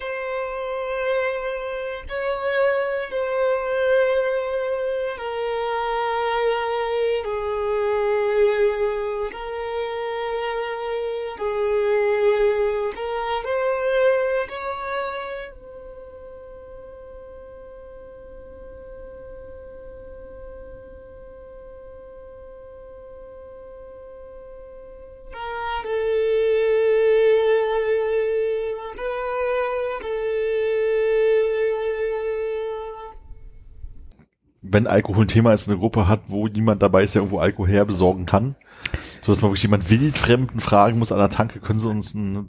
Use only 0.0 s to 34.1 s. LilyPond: \new Staff \with { instrumentName = "violin" } { \time 4/4 \tempo 4 = 58 c''2 cis''4 c''4~ | c''4 ais'2 gis'4~ | gis'4 ais'2 gis'4~ | gis'8 ais'8 c''4 cis''4 c''4~ |
c''1~ | c''1~ | c''8 ais'8 a'2. | b'4 a'2. | }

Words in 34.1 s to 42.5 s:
wenn Alkohol ein Thema ist, eine Gruppe hat, wo niemand dabei ist, der irgendwo Alkohol herbesorgen kann, so dass man wirklich jemand wildfremden fragen muss an der Tanke, können Sie uns ein